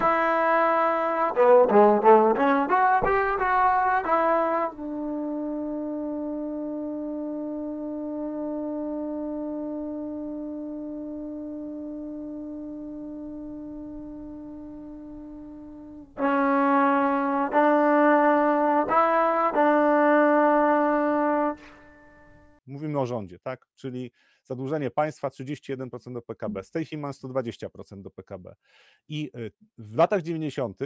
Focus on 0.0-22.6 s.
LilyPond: \new Staff \with { instrumentName = "trombone" } { \time 4/4 \tempo 4 = 89 e'2 b8 gis8 a8 cis'8 | fis'8 g'8 fis'4 e'4 d'4~ | d'1~ | d'1~ |
d'1~ | d'1 | cis'2 d'2 | e'4 d'2. | }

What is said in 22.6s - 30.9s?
Mówimy o rządzie, tak? Czyli zadłużenie państwa 31% do PKB. Z tej mamy 120% do PKB. I y, w latach 90.